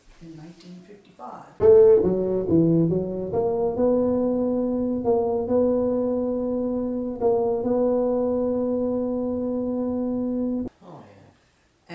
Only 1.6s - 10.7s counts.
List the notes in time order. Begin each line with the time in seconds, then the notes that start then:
1.60 A3
2.03 F#3
2.48 E3
2.89 F#3
3.32 A#3
3.76 B3
5.04 A#3
5.47 B3
7.20 A#3
7.63 B3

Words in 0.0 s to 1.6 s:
in 1955.